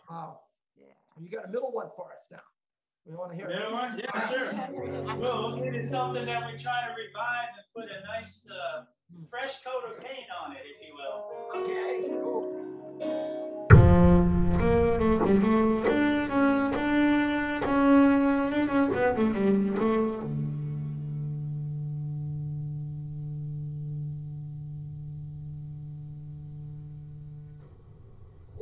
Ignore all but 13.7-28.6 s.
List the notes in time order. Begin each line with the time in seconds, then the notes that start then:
13.71 F3
14.59 A#3
14.99 A3
15.25 G3
15.42 A3
15.88 D4
16.29 C#4
16.75 D4
17.64 C#4
18.51 D4
18.68 C#4
18.94 B3
19.15 A3
19.34 G3
19.79 A3
20.21 D3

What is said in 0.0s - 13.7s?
Wow. Yeah. You got a middle one for us now. We want to hear Middle it. one? Yeah, sure. Well, it is something that we try to revive and put a nice, uh, fresh coat of paint on it, if you will. Okay. Cool.